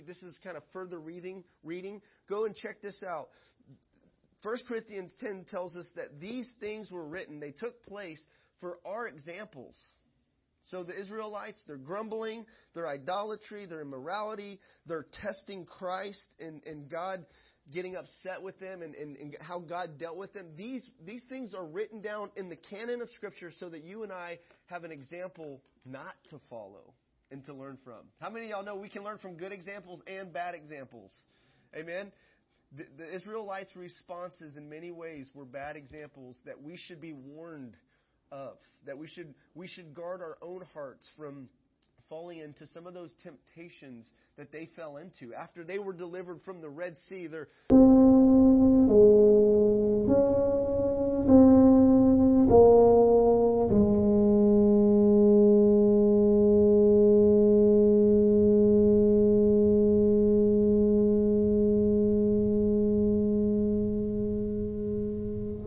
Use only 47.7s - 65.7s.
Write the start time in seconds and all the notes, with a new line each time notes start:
47.70 C4
48.88 G#3
50.07 C#4
51.27 C4
52.49 A#3
53.69 G#3